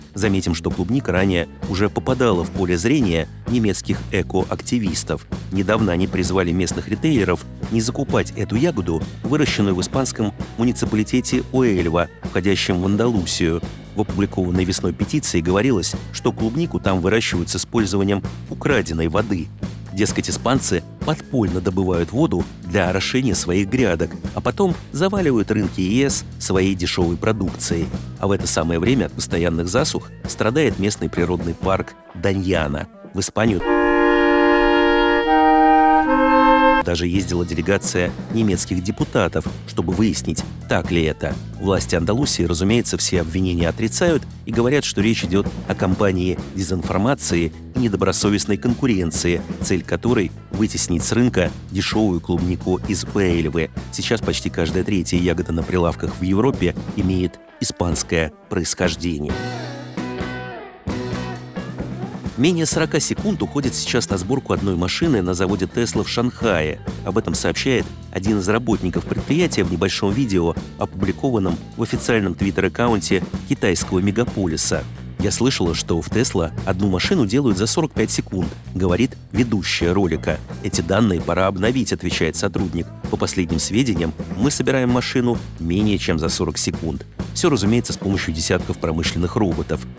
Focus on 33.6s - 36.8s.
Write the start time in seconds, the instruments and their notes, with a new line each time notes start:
33.60 bassoon D4, clarinet F4, oboe A#4, flute G#5
35.24 bassoon D#4, clarinet D#4, flute G5
36.04 bassoon C4, oboe C5, flute A5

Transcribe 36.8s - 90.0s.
даже ездила делегация немецких депутатов, чтобы выяснить, так ли это. Власти Андалусии, разумеется, все обвинения отрицают и говорят, что речь идет о кампании дезинформации и недобросовестной конкуренции, цель которой– вытеснить с рынка дешевую клубнику из Уэльвы. Сейчас почти каждая третья ягода на прилавках в Европе имеет испанское происхождение. Менее 40 секунд уходит сейчас на сборку одной машины на заводе Тесла в Шанхае. Об этом сообщает один из работников предприятия в небольшом видео, опубликованном в официальном твиттер-аккаунте китайского мегаполиса. Я слышала, что в Тесла одну машину делают за 45 секунд, говорит ведущая ролика. Эти данные пора обновить, отвечает сотрудник. По последним сведениям, мы собираем машину менее чем за 40 секунд. Все, разумеется, с помощью десятков промышленных роботов.